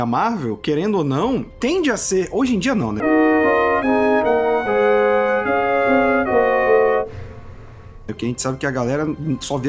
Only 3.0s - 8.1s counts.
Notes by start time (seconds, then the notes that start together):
3.00 D#4 F#4 A#4 D#5
3.43 C#4 F4
3.81 C4 D#4 G#4 G#5
4.22 A#3 A#4 F#5
4.64 G#3 G#4 C5
5.45 C#4 C#5 F5
5.87 C4
6.24 A#3 F#4 C5 D#5
6.65 A3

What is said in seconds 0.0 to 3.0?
a Marvel, querendo ou não, tende a ser. Hoje em dia não, né?